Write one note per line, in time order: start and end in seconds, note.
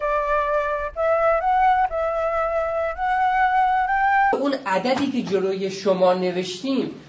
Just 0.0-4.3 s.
0.00 0.91 D5
0.95 1.40 E5
1.40 1.87 F#5
1.89 2.95 E5
2.95 3.87 F#5
3.87 4.33 G5